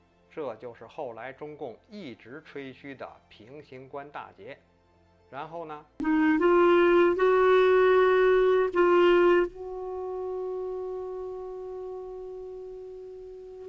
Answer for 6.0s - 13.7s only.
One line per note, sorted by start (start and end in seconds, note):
6.00 6.38 D#4
6.39 7.15 F4
7.15 8.69 F#4
8.73 9.47 F4
9.47 13.69 F#4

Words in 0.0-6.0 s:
这就是后来中共一直吹嘘的平型关大捷。然后呢？